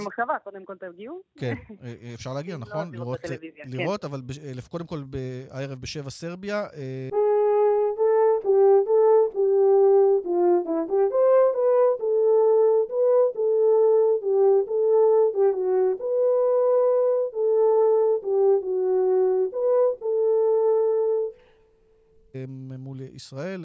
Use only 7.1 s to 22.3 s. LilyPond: \new Staff \with { instrumentName = "horn" } { \time 4/4 \tempo 4 = 135 gis'2 a'4 g'4 | a'4 g'2 f'4 | e'8 g'8 c''4 b'4 a'4~ | a'4 b'4 a'2 |
g'4 a'4. g'8 fis'4 | b'2. a'4~ | a'4 g'4 fis'2 | b'4 a'2. | }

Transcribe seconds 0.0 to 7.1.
במחשבה, קודם כל תגיעו. כן, אה, אפשר להגיע, נכון? לא, לראות, לראות כן. אבל ב... קודם כל הערב בשבע סרביה